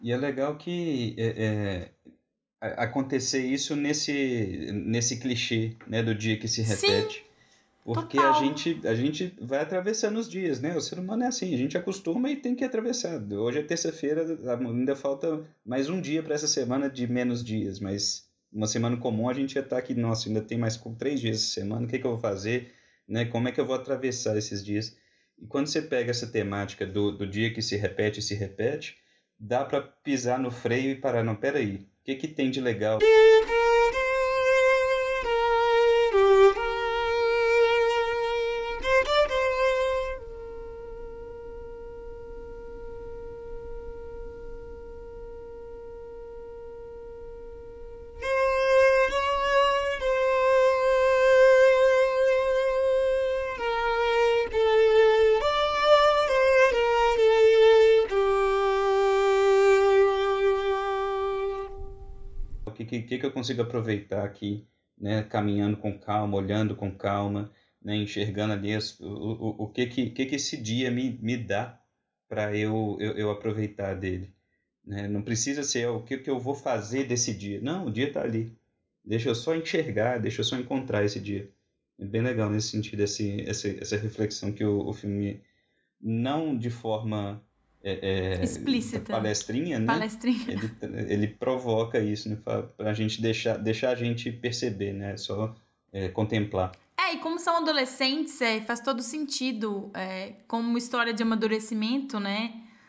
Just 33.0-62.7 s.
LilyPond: \new Staff \with { instrumentName = "violin" } { \time 4/4 \tempo 4 = 67 a'8 ais'8 c''4. ais'4 g'8 | ais'2~ ais'8 c''16 d''16 c''4 | ais'1~ | ais'1~ |
ais'4 c''4 cis''4 c''4~ | c''2. ais'4 | a'4 d''4 c''8 ais'8 a'4 | g'1 | }